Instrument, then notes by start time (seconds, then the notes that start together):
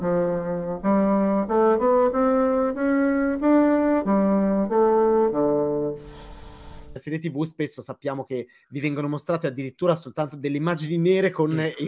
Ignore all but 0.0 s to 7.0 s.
bassoon
0.00 F3
0.82 G3
1.47 A3
1.78 B3
2.12 C4
2.74 C#4
3.41 D4
4.04 G3
4.69 A3
5.31 D3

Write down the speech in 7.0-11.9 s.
serie TV spesso sappiamo che vi vengono mostrate addirittura soltanto delle immagini nere con il